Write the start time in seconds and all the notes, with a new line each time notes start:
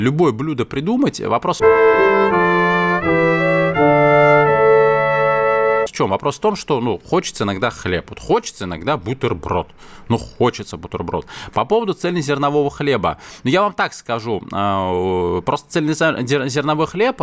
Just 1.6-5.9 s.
1.60 A3 E4 A4 C5
1.96 G3
2.30 F3 F4 D5
3.01 E3 G4 B4 E5
3.37 C#5
3.74 D3 A4 D5 F5
4.45 A3 C#5 E5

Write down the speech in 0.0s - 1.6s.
любое блюдо придумать. Вопрос